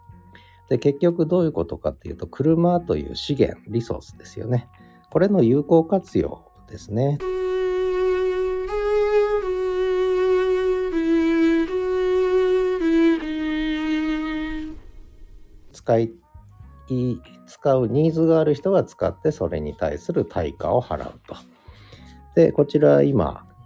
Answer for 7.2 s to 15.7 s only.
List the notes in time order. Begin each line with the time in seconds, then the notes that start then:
7.20 F#4
8.68 G#4
9.42 F#4
10.91 E4
11.68 F#4
12.80 E4
13.21 D#4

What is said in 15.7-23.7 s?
使い、使うニーズがある人が使ってそれに対する対価を払うと。で、こちら今、